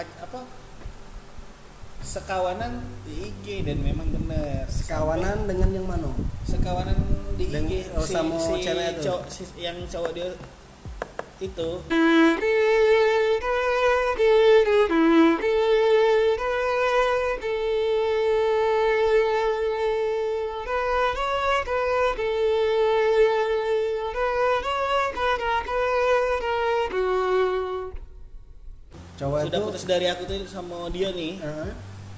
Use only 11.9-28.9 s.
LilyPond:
\new Staff \with { instrumentName = "violin" } { \time 4/4 \tempo 4 = 120 e'4 a'2 b'4~ | b'8 a'4 gis'8 e'4 a'4~ | a'4 b'2 a'4~ | a'1~ |
a'4. b'4 cis''4 b'8~ | b'8 a'2.~ a'8~ | a'8 b'4 cis''4 b'8 ais'8 b'8~ | b'4 ais'4 fis'2 | }